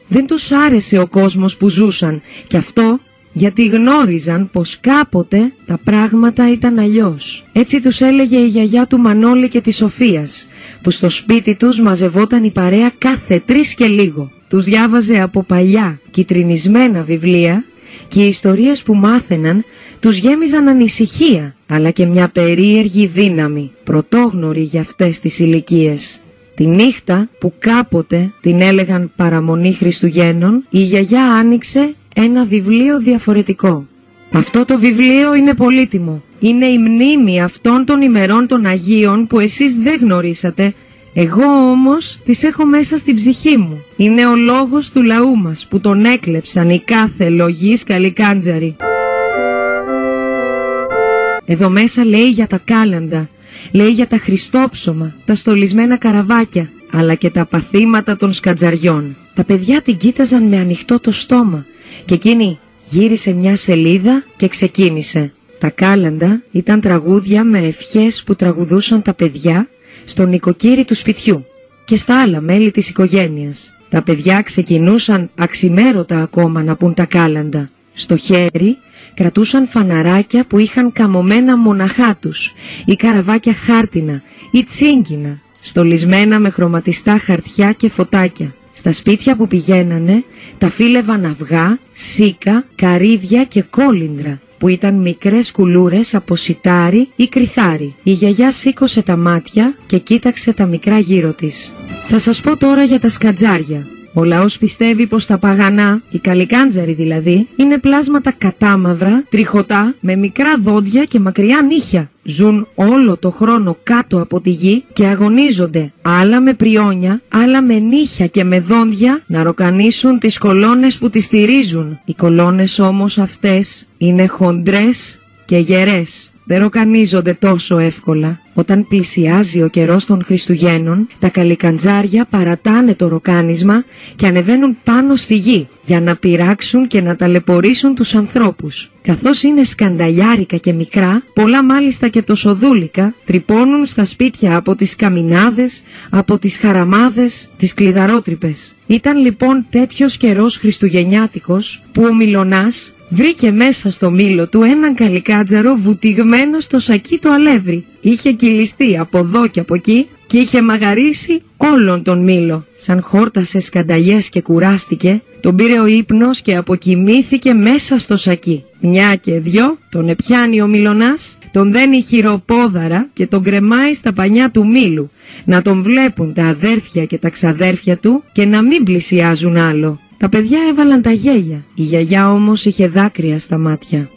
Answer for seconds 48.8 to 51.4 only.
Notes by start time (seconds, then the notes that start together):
48.80 A3 A4 C5 F5
49.30 B3 G4 D5
49.85 C4 C5 E5
50.37 B3
50.89 A3 A4 F5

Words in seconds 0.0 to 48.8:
Δεν τους άρεσε ο κόσμος που ζούσαν και αυτό γιατί γνώριζαν πως κάποτε τα πράγματα ήταν αλλιώς. Έτσι τους έλεγε η γιαγιά του Μανώλη και της Σοφίας, που στο σπίτι τους μαζευόταν η παρέα κάθε τρεις και λίγο. Τους διάβαζε από παλιά, κυτρινισμένα βιβλία και οι ιστορίες που μάθαιναν τους γέμιζαν ανησυχία, αλλά και μια περίεργη δύναμη, πρωτόγνωρη για αυτές τις ηλικίες. Τη νύχτα που κάποτε την έλεγαν παραμονή Χριστουγέννων, η γιαγιά άνοιξε ένα βιβλίο διαφορετικό. Αυτό το βιβλίο είναι πολύτιμο. Είναι η μνήμη αυτών των ημερών των Αγίων που εσείς δεν γνωρίσατε. Εγώ όμως τις έχω μέσα στην ψυχή μου. Είναι ο λόγος του λαού μας που τον έκλεψαν οι κάθε λογής καλικάντζαροι.